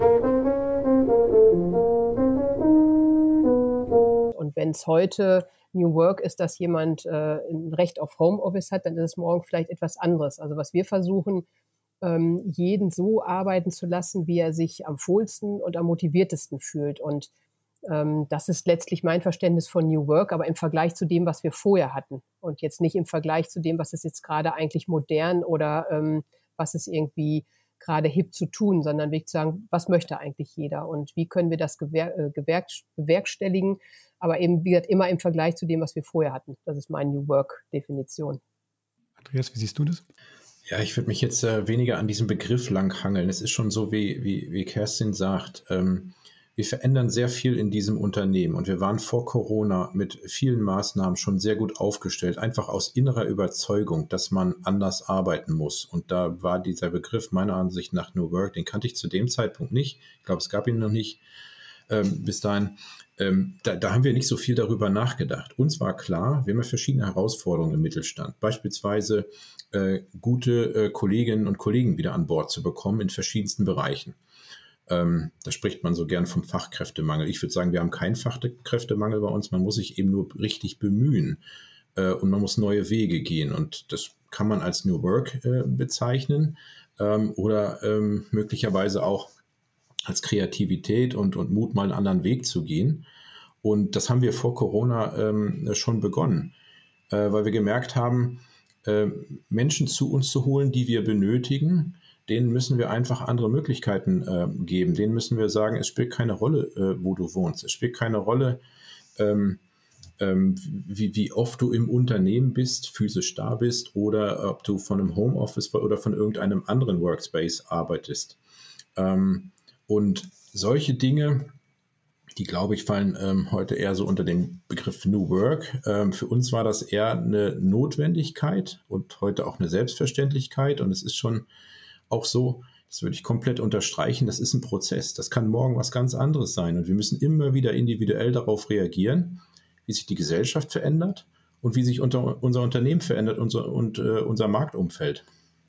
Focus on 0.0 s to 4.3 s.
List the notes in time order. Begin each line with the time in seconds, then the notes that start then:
0.00 A#3
0.22 C4
0.43 C#4
0.84 C4
1.08 A#3
1.31 A3
1.51 F3
1.72 A#3
2.16 C4
2.35 C#4
2.59 D#4
3.43 B3
3.91 A#3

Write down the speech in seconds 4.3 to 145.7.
Und wenn es heute New Work ist, dass jemand äh, ein Recht auf Homeoffice hat, dann ist es morgen vielleicht etwas anderes. Also was wir versuchen, ähm, jeden so arbeiten zu lassen, wie er sich am wohlsten und am motiviertesten fühlt. Und ähm, das ist letztlich mein Verständnis von New Work, aber im Vergleich zu dem, was wir vorher hatten und jetzt nicht im Vergleich zu dem, was ist jetzt gerade eigentlich modern oder ähm, was ist irgendwie gerade hip zu tun, sondern wirklich zu sagen, was möchte eigentlich jeder und wie können wir das gewer äh, bewerkstelligen, aber eben wie gesagt, immer im Vergleich zu dem, was wir vorher hatten. Das ist meine New Work-Definition. Andreas, wie siehst du das? Ja, ich würde mich jetzt äh, weniger an diesem Begriff langhangeln. Es ist schon so, wie, wie, wie Kerstin sagt. Ähm, wir verändern sehr viel in diesem Unternehmen und wir waren vor Corona mit vielen Maßnahmen schon sehr gut aufgestellt, einfach aus innerer Überzeugung, dass man anders arbeiten muss. Und da war dieser Begriff meiner Ansicht nach New Work, den kannte ich zu dem Zeitpunkt nicht. Ich glaube, es gab ihn noch nicht ähm, bis dahin. Ähm, da, da haben wir nicht so viel darüber nachgedacht. Uns war klar, wir haben ja verschiedene Herausforderungen im Mittelstand, beispielsweise äh, gute äh, Kolleginnen und Kollegen wieder an Bord zu bekommen in verschiedensten Bereichen. Ähm, da spricht man so gern vom Fachkräftemangel. Ich würde sagen, wir haben keinen Fachkräftemangel bei uns. Man muss sich eben nur richtig bemühen äh, und man muss neue Wege gehen. Und das kann man als New Work äh, bezeichnen ähm, oder ähm, möglicherweise auch als Kreativität und, und Mut, mal einen anderen Weg zu gehen. Und das haben wir vor Corona ähm, schon begonnen, äh, weil wir gemerkt haben, äh, Menschen zu uns zu holen, die wir benötigen, denen müssen wir einfach andere Möglichkeiten äh, geben. Denen müssen wir sagen, es spielt keine Rolle, äh, wo du wohnst. Es spielt keine Rolle, ähm, ähm, wie, wie oft du im Unternehmen bist, physisch da bist oder ob du von einem Homeoffice oder von irgendeinem anderen Workspace arbeitest. Ähm, und solche Dinge, die glaube ich fallen ähm, heute eher so unter dem Begriff New Work. Ähm, für uns war das eher eine Notwendigkeit und heute auch eine Selbstverständlichkeit. Und es ist schon auch so, das würde ich komplett unterstreichen, das ist ein Prozess. Das kann morgen was ganz anderes sein. Und wir müssen immer wieder individuell darauf reagieren, wie sich die Gesellschaft verändert und wie sich unter, unser Unternehmen verändert unser, und äh, unser Marktumfeld.